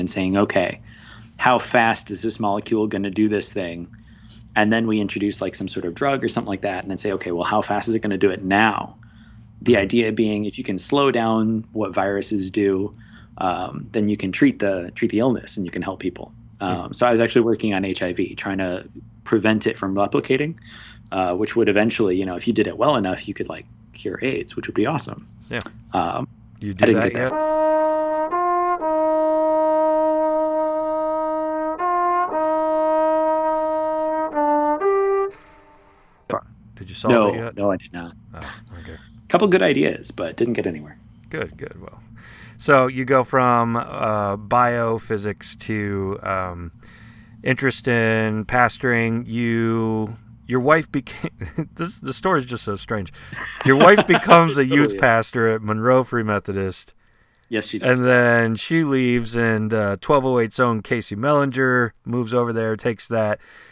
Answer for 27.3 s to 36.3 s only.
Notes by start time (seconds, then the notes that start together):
27.30 D#4
28.30 F4
28.79 D#4
31.78 F4
32.31 D#4
34.31 D4
34.80 G4